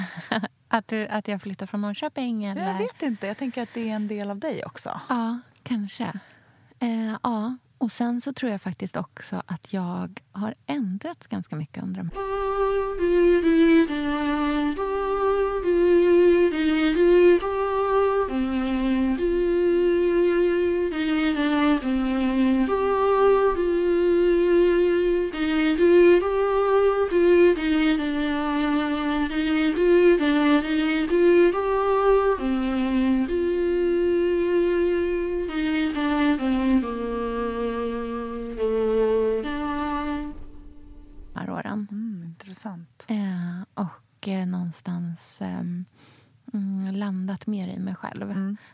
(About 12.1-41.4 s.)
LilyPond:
\new Staff \with { instrumentName = "viola" } { \time 4/4 \tempo 4 = 68 g'4 f'8 e'8 d'4 g'4 | f'4 dis'8 f'8 g'4 c'4 | f'2 dis'8 d'8 c'4 | g'4 f'2 dis'8 f'8 |
g'4 f'8 dis'8 d'4. dis'8 | f'8 d'8 dis'8 f'8 g'4 c'4 | f'2~ f'8 dis'8 d'8 c'8 | ais2 a4 d'4 | }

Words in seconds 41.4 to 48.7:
här åren. Mm, intressant. Eh, och eh, någonstans ehm, mm, landat mer i mig själv. Mm.